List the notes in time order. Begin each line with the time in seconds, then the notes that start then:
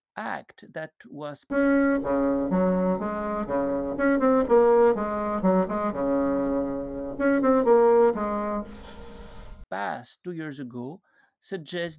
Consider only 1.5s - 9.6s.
1.50 C#4
2.03 C#3
2.50 F#3
2.98 G#3
3.46 C#3
3.97 C#4
4.19 C4
4.48 A#3
4.94 G#3
5.42 F#3
5.68 G#3
5.92 C#3
7.18 C#4
7.41 C4
7.64 A#3
8.14 G#3